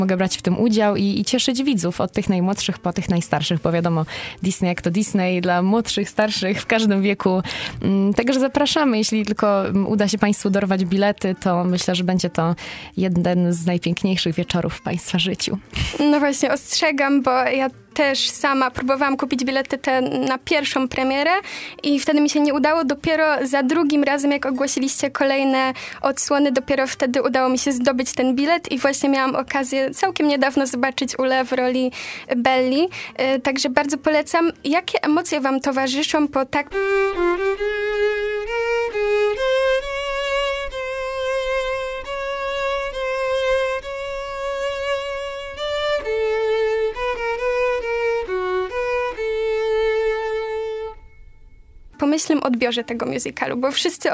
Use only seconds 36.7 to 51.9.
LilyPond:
\new Staff \with { instrumentName = "violin" } { \time 4/4 \tempo 4 = 135 g'4 f'8 g'8 gis'2 | ais'4 gis'4 c''4 cis''4~ | cis''4 c''2. | cis''2 c''2 |
cis''1 | d''4 a'2 b'8 ais'8 | b'4 ais'4 fis'4 b'4 | a'1 | }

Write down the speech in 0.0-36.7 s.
mogę brać w tym udział i, i cieszyć widzów od tych najmłodszych po tych najstarszych, bo wiadomo, Disney jak to Disney, dla młodszych, starszych, w każdym wieku. Mm, także zapraszamy, jeśli tylko uda się Państwu dorwać bilety, to myślę, że będzie to jeden z najpiękniejszych wieczorów w Państwa życiu. No właśnie, ostrzegam, bo ja też sama próbowałam kupić bilety te na pierwszą premierę i wtedy mi się nie udało. Dopiero za drugim razem, jak ogłosiliście kolejne odsłony, dopiero wtedy udało mi się zdobyć ten bilet i właśnie miałam okazję całkiem niedawno zobaczyć Ule w roli Belli. E, także bardzo polecam. Jakie emocje wam towarzyszą po tak